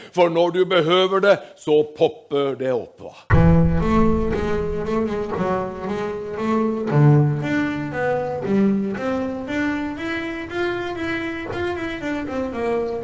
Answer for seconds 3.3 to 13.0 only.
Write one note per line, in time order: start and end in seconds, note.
3.32 3.81 E3
3.81 4.32 A3
4.33 4.85 G#3
4.85 5.06 A3
5.06 5.31 G#3
5.37 5.87 F#3
5.87 6.37 G#3
6.37 6.88 A3
6.91 7.42 D3
7.42 7.92 D4
7.92 8.43 B3
8.45 8.96 G3
8.96 9.47 C4
9.47 9.97 D4
9.97 10.48 E4
10.49 10.95 F4
10.95 11.47 E4
11.52 11.75 F4
11.75 12.01 E4
12.01 12.27 D4
12.27 12.52 C4
12.52 13.03 A#3